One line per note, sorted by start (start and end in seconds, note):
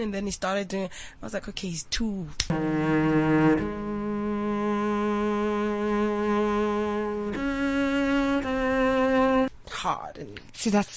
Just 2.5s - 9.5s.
2.50 3.57 D#3
3.58 7.33 G#3
7.35 8.42 C#4
8.43 9.48 C4